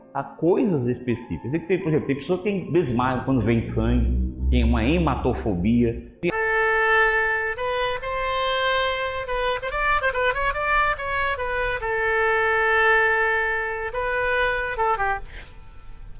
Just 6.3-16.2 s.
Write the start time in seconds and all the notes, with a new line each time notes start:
6.30 A4
7.56 B4
8.02 C5
9.27 B4
9.62 C5
9.70 D5
10.01 C5
10.13 B4
10.34 C#5
10.53 D5
10.97 C#5
11.37 B4
11.80 A4
13.93 B4
14.77 A4
14.97 G4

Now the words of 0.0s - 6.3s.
a coisas específicas. Tem, por exemplo, tem pessoas que têm desmaio quando vem sangue, tem uma hematofobia, tem